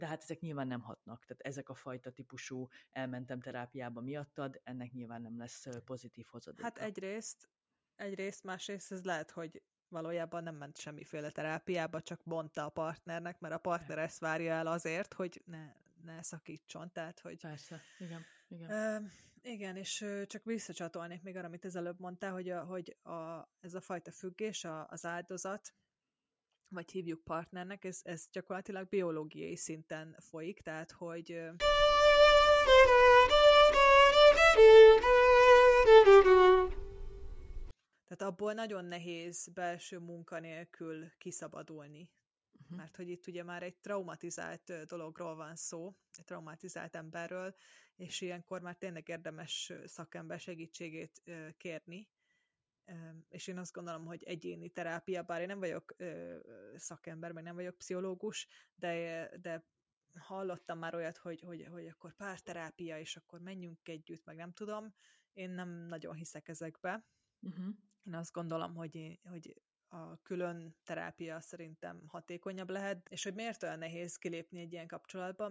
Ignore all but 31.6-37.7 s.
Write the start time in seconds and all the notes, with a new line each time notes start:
31.60 D5
32.66 C5
32.86 B4
33.29 D5
33.73 C#5
34.12 D5
34.37 E5
34.56 A4
35.01 B4
35.85 A4
36.05 G4
36.25 F#4